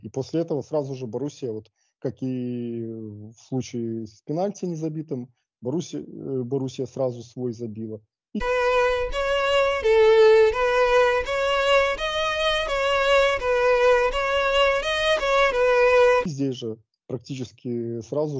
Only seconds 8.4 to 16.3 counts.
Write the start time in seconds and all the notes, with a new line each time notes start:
8.40 B4
9.12 C#5
9.83 A4
10.52 B4
11.25 C#5
11.97 D#5
12.67 C#5
13.40 B4
14.12 C#5
14.82 D#5
15.19 C#5
15.52 B4